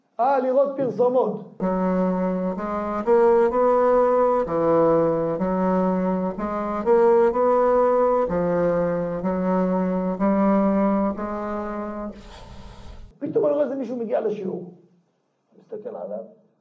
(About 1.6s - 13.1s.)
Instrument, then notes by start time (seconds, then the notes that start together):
bassoon
1.60 F#3
2.56 G#3
3.05 A#3
3.50 B3
4.46 E3
5.38 F#3
6.37 G#3
6.84 A#3
7.31 B3
8.28 F3
9.22 F#3
10.18 G3
11.15 G#3